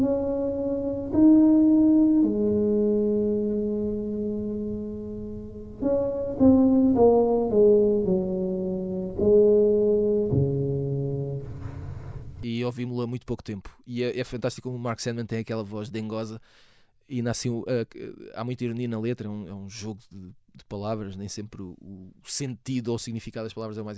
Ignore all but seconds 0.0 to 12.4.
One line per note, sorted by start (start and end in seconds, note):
0.00 1.11 C#4
1.13 2.22 D#4
2.22 5.81 G#3
5.81 6.37 C#4
6.39 6.94 C4
6.95 7.49 A#3
7.49 8.05 G#3
8.05 9.16 F#3
9.19 10.30 G#3
10.31 11.42 C#3